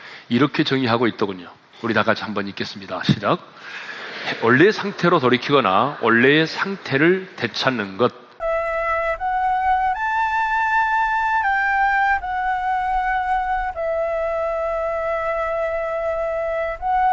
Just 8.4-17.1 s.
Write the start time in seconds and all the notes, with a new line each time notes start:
8.40 E5
9.18 F#5
9.94 A5
11.42 G5
12.20 F#5
13.74 E5
16.79 F#5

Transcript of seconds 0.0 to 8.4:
이렇게 정의하고 있더군요. 우리 다 같이 한번 읽겠습니다. 시작. 원래의 상태로 돌이키거나 원래의 상태를 되찾는 것.